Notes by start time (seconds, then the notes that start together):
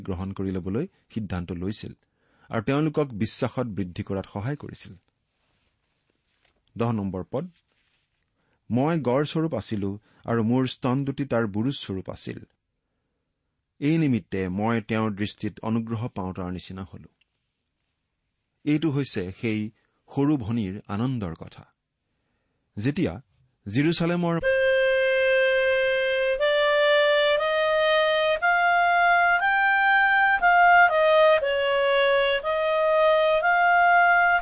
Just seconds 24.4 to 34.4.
24.42 C5
26.39 D5
27.37 D#5
28.40 F5
29.40 G5
30.40 F5
30.89 D#5
31.40 C#5
32.42 D#5
33.41 F5